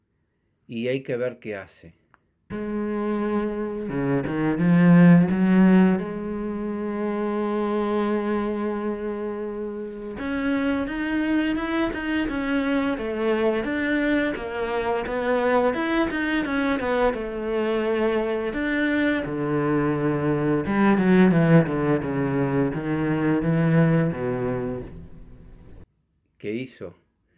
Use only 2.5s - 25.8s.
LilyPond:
\new Staff \with { instrumentName = "cello" } { \time 4/4 \tempo 4 = 86 gis2 cis8 dis8 f4 | fis4 gis2.~ | gis2. cis'4 | dis'4 e'8 dis'8 cis'4 a4 |
d'4 ais4 b4 e'8 dis'8 | cis'8 b8 a2 d'4 | d2 g8 fis8 e8 d8 | cis4 dis4 e4 b,4 | }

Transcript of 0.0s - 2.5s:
y hay que ver qué hace.